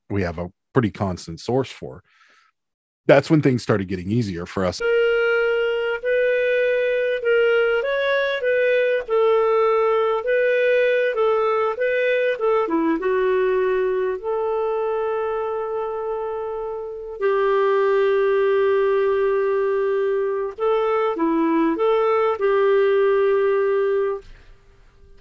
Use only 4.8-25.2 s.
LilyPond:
\new Staff \with { instrumentName = "clarinet" } { \time 4/4 \tempo 4 = 99 ais'2 b'2 | ais'4 cis''4 b'4 a'4~ | a'4 b'4. a'4 b'8~ | b'8 a'8 e'8 fis'2 a'8~ |
a'1~ | a'8 g'2.~ g'8~ | g'2 a'4 e'4 | a'4 g'2. | }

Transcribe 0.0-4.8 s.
we have a pretty constant source for. That's when things started getting easier for us.